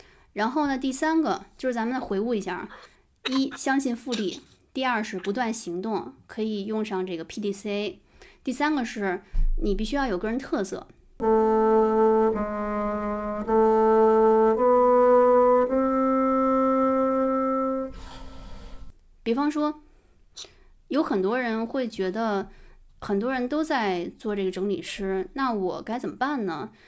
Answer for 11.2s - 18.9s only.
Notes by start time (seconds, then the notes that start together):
11.20 A3
12.34 G#3
13.46 A3
14.55 B3
15.67 C4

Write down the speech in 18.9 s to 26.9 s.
比方说，有很多人会觉得，很多人都在做这个整理师，那我该怎么办呢？